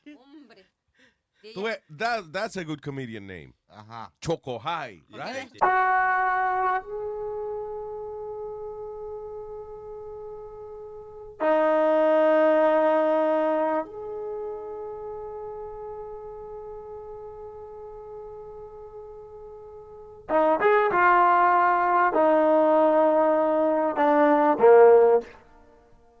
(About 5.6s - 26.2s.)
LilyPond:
\new Staff \with { instrumentName = "trombone" } { \time 4/4 \tempo 4 = 98 fis'2 gis'2~ | gis'1~ | gis'4. dis'2~ dis'8~ | dis'4. gis'2~ gis'8~ |
gis'1~ | gis'1 | dis'8 gis'8 f'2 dis'4~ | dis'2 d'4 ais4 | }